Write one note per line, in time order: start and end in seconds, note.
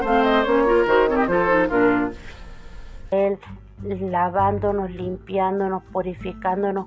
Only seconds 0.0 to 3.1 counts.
0.00 0.45 A3
0.00 0.45 C4
0.00 0.62 C5
0.00 0.23 F5
0.23 0.43 D#5
0.43 0.85 A#3
0.43 0.66 C#4
0.43 0.84 C#5
0.66 0.86 F4
0.66 1.09 A#4
0.85 1.27 D#3
0.85 1.07 F#4
0.85 1.08 C5
1.07 1.28 C4
1.07 1.15 A4
1.07 1.19 C#5
1.15 1.25 G4
1.15 1.27 D#5
1.27 1.69 F3
1.27 1.47 F4
1.27 1.68 A4
1.27 1.69 C5
1.47 1.68 D#4
1.68 2.12 A#2
1.68 2.10 D4
1.68 2.09 F4
1.68 2.11 A#4